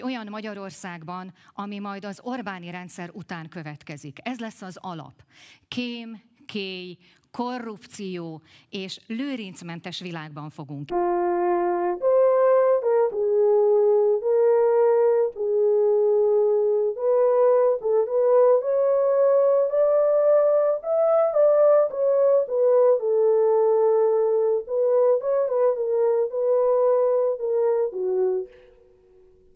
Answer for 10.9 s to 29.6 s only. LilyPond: \new Staff \with { instrumentName = "horn" } { \time 4/4 \tempo 4 = 109 f'2 c''4. ais'8 | gis'2 ais'2 | gis'2. b'4~ | b'8 a'8 b'4 cis''2 |
d''2 e''4 d''4 | cis''4 b'4 a'2~ | a'4 b'4 cis''8 b'8 ais'4 | b'2 ais'4 fis'4 | }